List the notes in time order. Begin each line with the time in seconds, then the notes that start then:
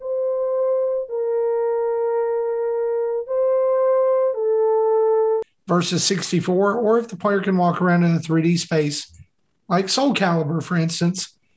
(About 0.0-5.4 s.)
0.00 C5
1.09 A#4
3.26 C5
4.34 A4